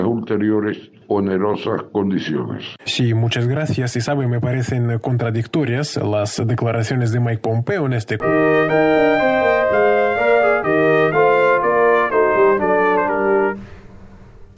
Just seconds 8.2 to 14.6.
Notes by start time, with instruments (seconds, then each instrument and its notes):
8.20 tuba D#3, trombone G4, horn A#4, trumpet D#5
8.67 tuba D#4, trombone A#4, horn D#5, trumpet G5
8.96 tuba D4
9.19 tuba C4, trombone C5
9.41 tuba A#3
9.71 tuba G#3, trumpet F5
10.14 tuba A#3, trombone A#4, horn D5
10.42 trombone G#4
10.63 tuba D#3, trombone G4, horn A#4, trumpet D#5
11.11 tuba A3, trombone F4, horn C5, trumpet F5
11.62 tuba A#3, horn A#4, trumpet D5
12.10 tuba A3, trombone D#4, horn F#4, trumpet C5
12.35 tuba G3, horn G4
12.57 tuba F#3, trombone D4, horn A4, trumpet D5
12.97 trumpet C5
13.06 tuba G3, horn G4, trumpet A#4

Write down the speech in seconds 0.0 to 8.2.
ulteriores onerosas condiciones. Sí, muchas gracias. Y sabe, me parecen contradictorias las declaraciones de Mike Pompeo en este